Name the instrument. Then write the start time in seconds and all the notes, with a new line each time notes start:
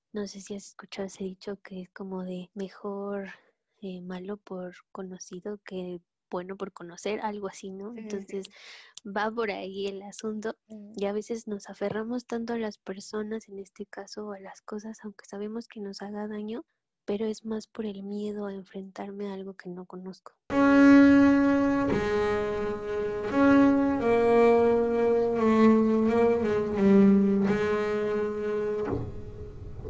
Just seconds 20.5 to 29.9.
double bass
20.50 C#4
21.90 G#3
23.30 C#4
23.99 A#3
25.39 A3
26.08 A#3
26.43 G#3
26.76 G3
27.47 G#3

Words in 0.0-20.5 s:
no sé si has escuchado ese dicho que es como de mejor eh, malo por conocido que bueno por conocer, algo así, ¿no? Entonces va por ahí el asunto y a veces nos aferramos tanto a las personas, en este caso a las cosas, aunque sabemos que nos haga daño, pero es más por el miedo a enfrentarme a algo que no conozco.